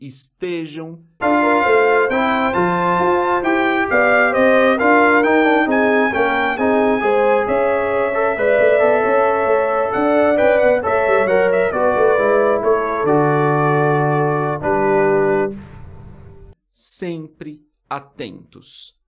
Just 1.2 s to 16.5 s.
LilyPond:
<<
  \new Staff \with { instrumentName = "trumpet" } { \time 4/4 \tempo 4 = 134 f''2 g''4 a''4~ | a''4 g''4 f''4 dis''4 | f''4 g''4 gis''4 g''4 | gis''2 e''2~ |
e''2.~ e''8 fis''8~ | fis''8 g''8 fis''8 e''4 fis''8 e''8 d''8~ | d''4. cis''4 d''4.~ | d''2 b'2 | }
  \new Staff \with { instrumentName = "horn" } { \time 4/4 a'8 ais'8 c''2.~ | c''2 d''4 c''4 | ais'2 gis'4 ais'4 | gis'4 c''4 cis''2 |
d''4. cis''2 d''8~ | d''4. cis''2 b'8~ | b'4. a'2~ a'8~ | a'2 g'2 | }
  \new Staff \with { instrumentName = "trombone" } { \time 4/4 f'2 e'4 f'4~ | f'4 g'2. | f'4 dis'8 d'8 dis'4 cis'4 | dis'4 gis'2~ gis'8 a'8 |
b'4 a'2.~ | a'8 b'4 a'4 ais'4 fis'8~ | fis'8 e'2 fis'4.~ | fis'2 d'2 | }
  \new Staff \with { instrumentName = "tuba" } { \time 4/4 d'4 a4 c'4 f4 | f'4 e'4 b4 c'4 | d'4 dis'4 c'4 ais4 | c'4 gis4 cis'2 |
gis8 a8 b8 cis'4 a4 d'8~ | d'8 cis'8 b8 a8 g8 fis4 b8 | a8 gis4 a4 d4.~ | d2 g2 | }
>>